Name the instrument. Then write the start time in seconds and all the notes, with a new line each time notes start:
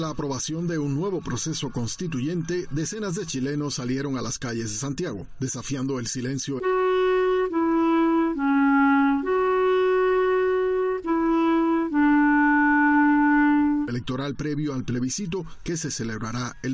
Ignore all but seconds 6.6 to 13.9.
clarinet
6.60 F#4
7.49 E4
8.34 C#4
9.23 F#4
11.04 E4
11.89 D4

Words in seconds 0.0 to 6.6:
la aprobación de un nuevo proceso constituyente, decenas de chilenos salieron a las calles de Santiago, desafiando el silencio